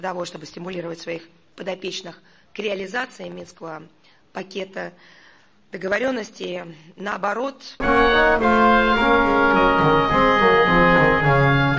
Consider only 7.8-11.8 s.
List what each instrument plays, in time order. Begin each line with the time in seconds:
7.80 double bass A#3, trombone C#4, oboe C#5 F#5
8.12 trombone D#4
8.38 double bass A3, trombone F4, oboe C5 F5
8.95 double bass A#3, trombone C#4, oboe A#4
9.24 double bass G#3
9.52 double bass F#3, oboe D#5
9.81 double bass D#3
10.08 double bass G#3, trombone C4, oboe G#4
10.39 double bass F#3, trombone A#3
10.65 double bass F3, trombone C4
10.98 double bass D#3
11.21 double bass C#3, trombone C#4, oboe F5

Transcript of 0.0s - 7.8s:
того, чтобы стимулировать своих подопечных к реализации Минского пакета договоренностей, наоборот,